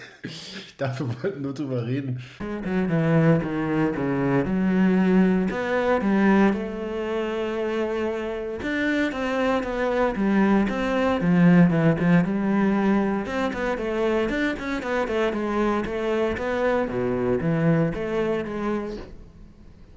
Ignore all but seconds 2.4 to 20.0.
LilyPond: \new Staff \with { instrumentName = "cello" } { \time 4/4 \tempo 4 = 116 gis8 fis8 e4 dis4 cis4 | fis2 b4 g4 | a1 | d'4 c'4 b4 g4 |
c'4 f4 e8 f8 g4~ | g4 c'8 b8 a4 d'8 cis'8 | b8 a8 gis4 a4 b4 | b,4 e4 a4 gis4 | }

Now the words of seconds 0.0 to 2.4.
ich dachte, wir wollten nur drüber reden.